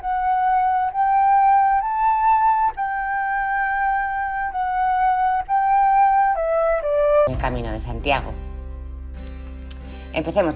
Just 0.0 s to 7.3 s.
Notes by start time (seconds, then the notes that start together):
0.00 F#5
0.91 G5
1.81 A5
2.76 G5
4.51 F#5
5.48 G5
6.36 E5
6.82 D5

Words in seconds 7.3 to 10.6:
el camino de Santiago. Empecemos